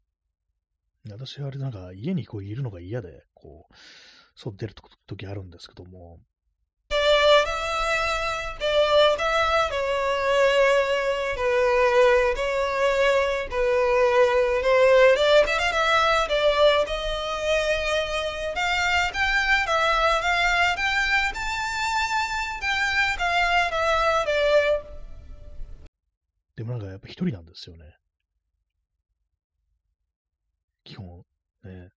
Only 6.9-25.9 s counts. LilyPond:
\new Staff \with { instrumentName = "violin" } { \time 4/4 \tempo 4 = 107 d''4 e''2 d''4 | e''4 cis''2. | b'4.~ b'16 cis''2 b'16~ | b'4.~ b'16 c''4 d''8 e''16 f''16 e''16~ |
e''8. d''4 dis''2~ dis''16~ | dis''8. f''4 g''4 e''4 f''16~ | f''8. g''4 a''2~ a''16 | g''4 f''4 e''4 d''4 | }